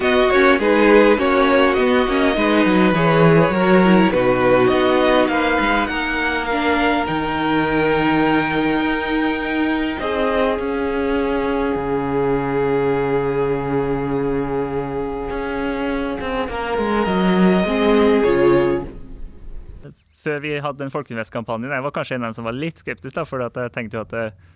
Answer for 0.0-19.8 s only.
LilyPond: <<
  \new Staff \with { instrumentName = "violin" } { \time 4/4 \tempo 4 = 102 dis''8 cis''8 b'4 cis''4 dis''4~ | dis''4 cis''2 b'4 | dis''4 f''4 fis''4 f''4 | g''1~ |
g''4 dis''4 f''2~ | f''1~ | f''1~ | f''4 dis''2 cis''4 | }
  \new Staff \with { instrumentName = "violin" } { \time 4/4 fis'4 gis'4 fis'2 | b'2 ais'4 fis'4~ | fis'4 b'4 ais'2~ | ais'1~ |
ais'4 gis'2.~ | gis'1~ | gis'1 | ais'2 gis'2 | }
  \new Staff \with { instrumentName = "viola" } { \time 4/4 b8 cis'8 dis'4 cis'4 b8 cis'8 | dis'4 gis'4 fis'8 e'8 dis'4~ | dis'2. d'4 | dis'1~ |
dis'2 cis'2~ | cis'1~ | cis'1~ | cis'2 c'4 f'4 | }
  \new Staff \with { instrumentName = "cello" } { \time 4/4 b8 ais8 gis4 ais4 b8 ais8 | gis8 fis8 e4 fis4 b,4 | b4 ais8 gis8 ais2 | dis2. dis'4~ |
dis'4 c'4 cis'2 | cis1~ | cis2 cis'4. c'8 | ais8 gis8 fis4 gis4 cis4 | }
>>